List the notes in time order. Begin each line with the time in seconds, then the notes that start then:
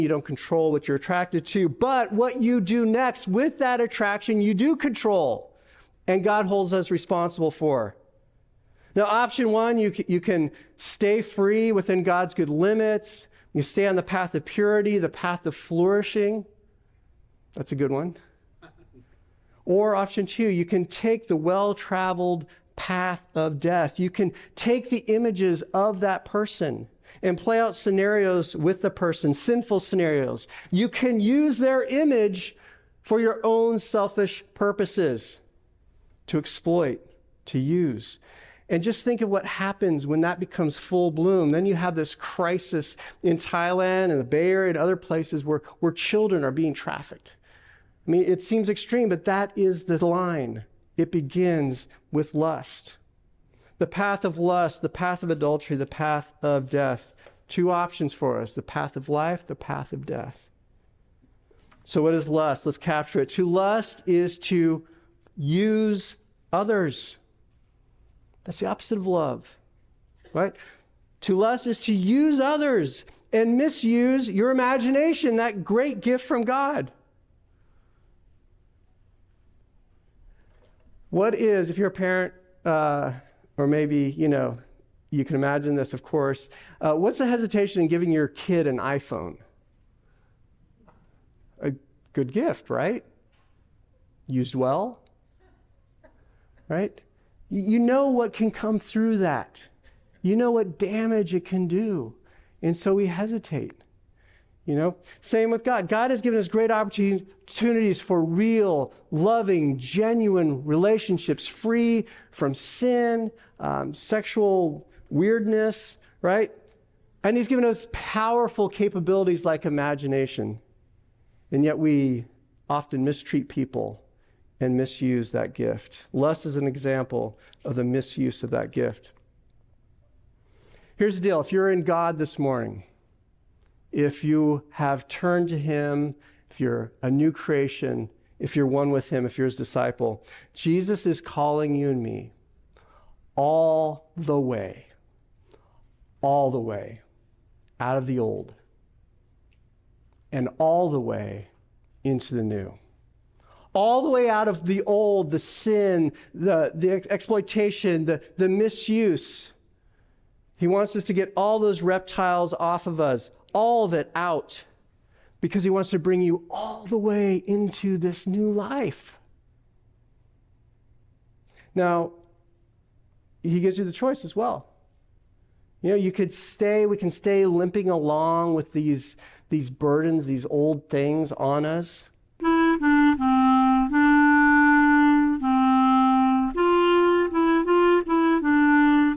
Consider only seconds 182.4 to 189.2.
182.40 E4
182.79 D4
183.17 C4
183.89 D4
185.39 C4
186.54 F4
187.30 E4
187.64 F4
188.06 E4
188.40 D4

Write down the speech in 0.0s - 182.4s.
You don't control what you're attracted to. But what you do next with that attraction, you do control. And God holds us responsible for. Now, option one, you you can stay free within God's good limits. You stay on the path of purity, the path of flourishing. That's a good one. Or option two, you can take the well traveled path of death. You can take the images of that person and play out scenarios with the person, sinful scenarios. You can use their image for your own selfish purposes to exploit, to use. And just think of what happens when that becomes full bloom. Then you have this crisis in Thailand and the Bay Area and other places where, where children are being trafficked. I mean, it seems extreme, but that is the line. It begins with lust. The path of lust, the path of adultery, the path of death. Two options for us the path of life, the path of death. So, what is lust? Let's capture it. To lust is to use others. That's the opposite of love, right? To lust is to use others and misuse your imagination, that great gift from God. What is, if you're a parent, uh, or maybe, you know, you can imagine this, of course, uh, what's the hesitation in giving your kid an iPhone? A good gift, right? Used well? right? You you know what can come through that. You know what damage it can do. And so we hesitate. You know, same with God. God has given us great opportunities for real, loving, genuine relationships, free from sin, um, sexual weirdness, right? And He's given us powerful capabilities like imagination. And yet we often mistreat people and misuse that gift. Lust is an example of the misuse of that gift. Here's the deal if you're in God this morning, if you have turned to Him, if you're a new creation, if you're one with Him, if you're His disciple, Jesus is calling you and me all the way, all the way out of the old and all the way into the new. All the way out of the old, the sin, the, the exploitation, the, the misuse. He wants us to get all those reptiles off of us, all of it out, because he wants to bring you all the way into this new life. Now, he gives you the choice as well. You know, you could stay, we can stay limping along with these, these burdens, these old things on us.